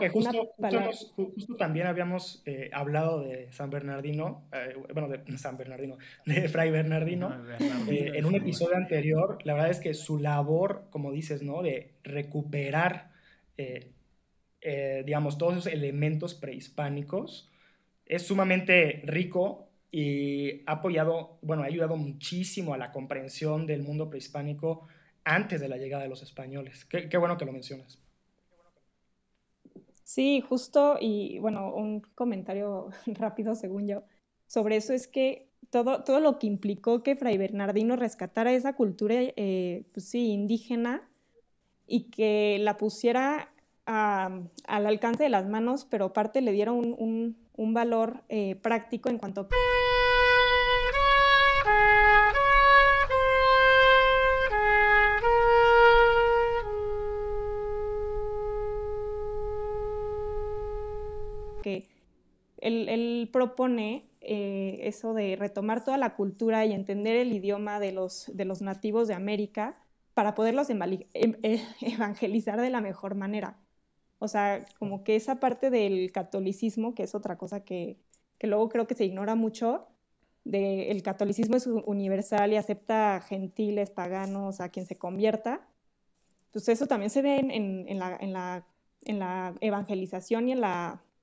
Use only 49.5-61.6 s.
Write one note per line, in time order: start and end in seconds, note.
49.52 50.92 B4
50.92 51.64 C#5
51.65 52.33 G#4
52.33 53.05 C#5
53.09 54.50 C5
54.50 55.21 G#4
55.21 56.62 A#4
56.62 61.62 G#4